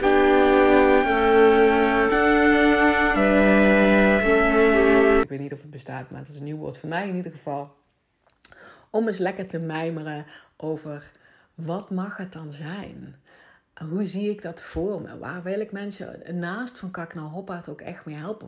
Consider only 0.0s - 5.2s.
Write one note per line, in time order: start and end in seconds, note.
0.00 1.03 B3
0.00 1.05 D4
0.00 1.05 G4
0.00 2.10 G5
1.03 2.10 A3
1.03 2.09 C#4
1.03 3.16 A4
2.10 4.21 D4
2.10 3.15 D4
2.10 3.15 F#5
3.15 4.20 G3
3.15 4.22 B4
3.15 5.23 E5
4.20 5.23 A3
4.20 5.23 C#4
4.20 4.73 A4
4.73 5.23 G4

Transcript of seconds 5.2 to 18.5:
Ik weet niet of het bestaat, maar het is een nieuw woord voor mij in ieder geval. Om eens lekker te mijmeren over wat mag het dan zijn? Hoe zie ik dat voor me? Waar wil ik mensen naast van Kak naar Hoppaard ook echt mee helpen?